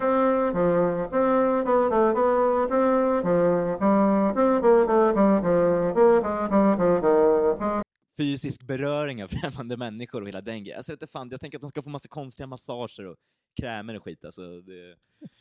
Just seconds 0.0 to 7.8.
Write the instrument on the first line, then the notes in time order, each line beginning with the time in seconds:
bassoon
0.00 C4
0.53 F3
1.11 C4
1.64 B3
1.89 A3
2.14 B3
2.69 C4
3.23 F3
3.80 G3
4.34 C4
4.61 A#3
4.86 A3
5.14 G3
5.42 F3
5.94 A#3
6.22 G#3
6.49 G3
6.77 F3
7.00 D#3
7.59 G#3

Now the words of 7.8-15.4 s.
fysisk beröring av främmande människor och hela den grejen. Alltså, jag, fan, jag tänker att de ska få massa konstiga massager och krämer och skit. Alltså, det...